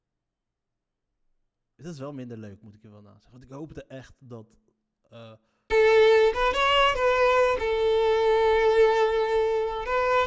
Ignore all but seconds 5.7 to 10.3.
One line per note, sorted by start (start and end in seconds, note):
5.70 6.32 A4
6.34 6.53 B4
6.53 6.94 C#5
6.94 7.57 B4
7.59 9.85 A4
9.85 10.27 B4